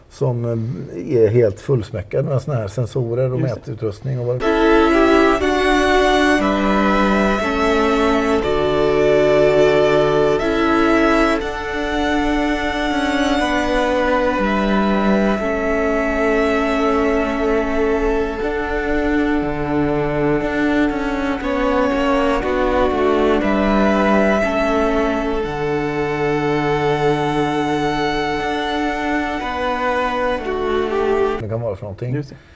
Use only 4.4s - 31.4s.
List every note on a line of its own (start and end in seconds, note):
4.40 5.40 C#4
4.40 5.38 E4
4.40 4.91 A4
4.40 5.41 E5
4.93 5.40 G4
5.38 7.38 D4
5.38 6.39 D4
5.38 6.40 F#4
5.38 6.41 F#5
6.39 7.39 G3
6.39 7.40 B4
6.39 8.41 E5
7.39 8.39 A3
7.39 8.43 C#4
7.39 13.40 A4
8.43 10.40 D3
8.43 10.41 F#4
8.43 10.38 D5
10.38 11.40 C#4
10.38 11.41 E4
10.38 11.38 E5
11.41 12.90 D4
11.41 15.40 D4
11.41 14.41 F#5
12.90 13.40 C#4
13.40 14.38 B3
13.40 15.39 B4
14.38 15.38 G3
14.44 18.39 E5
15.39 18.39 A3
15.39 18.40 C#4
15.39 21.39 A4
18.39 21.41 D4
18.39 19.41 D4
18.39 23.39 F#5
19.41 20.41 D3
20.41 20.90 D4
20.90 21.40 C#4
21.40 21.90 B3
21.40 22.39 C#4
21.40 22.42 C#5
21.92 22.42 A#3
22.39 22.91 B3
22.39 24.39 D4
22.39 23.41 F#4
22.91 23.41 A3
23.41 24.42 G3
23.41 24.41 B4
23.41 25.41 E5
24.42 25.44 A3
24.42 25.39 C#4
24.42 29.40 A4
25.39 28.39 D3
25.39 31.39 D4
25.39 31.40 F#5
28.39 29.39 D4
29.40 30.38 B3
29.40 30.40 B4
30.38 31.38 A3
30.45 30.90 F#4
30.90 31.40 G4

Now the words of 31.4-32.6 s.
nu kan vara för någonting.